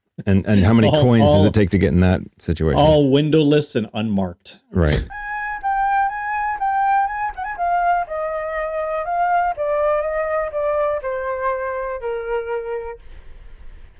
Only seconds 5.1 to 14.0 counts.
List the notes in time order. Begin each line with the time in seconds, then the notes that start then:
5.10 G#5
5.62 G5
6.08 G#5
6.59 G5
7.07 G#5
7.35 F#5
7.44 G#5
7.57 F5
8.06 D#5
9.05 F5
9.56 D5
10.01 D#5
10.51 D5
11.02 C5
12.00 A#4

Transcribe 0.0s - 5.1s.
And and how many All- coins does it take to get in that situation? all windowless and unmarked. right.